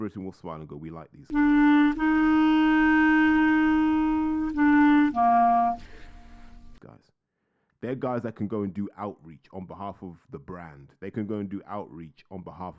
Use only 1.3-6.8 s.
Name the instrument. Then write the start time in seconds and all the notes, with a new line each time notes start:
clarinet
1.30 D4
1.96 D#4
4.53 D4
5.12 A#3